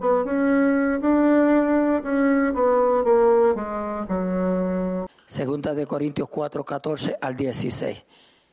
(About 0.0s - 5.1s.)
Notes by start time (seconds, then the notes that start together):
0.00 B3
0.24 C#4
1.00 D4
2.02 C#4
2.53 B3
3.04 A#3
3.55 G#3
4.08 F#3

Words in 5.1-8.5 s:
Segunda de Corintios 4, 14 al 16.